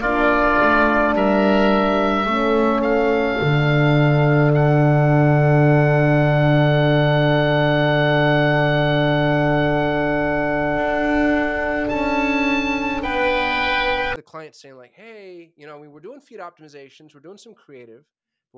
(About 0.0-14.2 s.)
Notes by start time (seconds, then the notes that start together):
0.00 A#3 D4 F4 D5
0.60 A3
1.13 G3 A#4 E5
2.26 A3 C#4 A4
2.81 F5
3.41 D3 D4
4.54 F#5
10.76 D4
11.88 C#4 A5
13.02 B3 B4 G5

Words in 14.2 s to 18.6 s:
the client saying like, "Hey, you know, we were doing feed optimizations, we're doing some creative, but